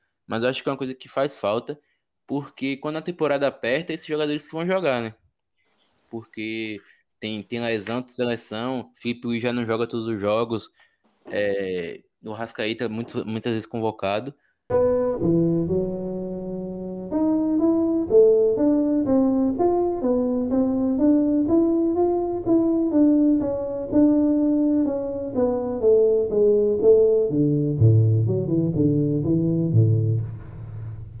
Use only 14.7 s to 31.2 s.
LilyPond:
\new Staff \with { instrumentName = "tuba" } { \time 4/4 \tempo 4 = 124 b4 e4 fis2~ | fis4 dis'4 e'4 a4 | d'4 c'4 f'4 b4 | c'4 d'4 e'4 f'4 |
e'4 d'4 cis'4 d'4~ | d'4 cis'4 b4 a4 | gis4 a4 d4 a,4 | fis8 e8 d4 e4 a,4 | }